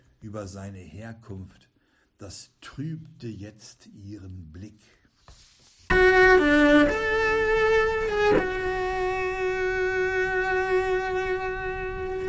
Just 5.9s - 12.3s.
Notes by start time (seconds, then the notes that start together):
5.90 F#4
6.39 D4
6.89 A4
8.09 G#4
8.38 F#4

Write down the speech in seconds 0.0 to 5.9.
über seine Herkunft das trübte jetzt ihren Blick.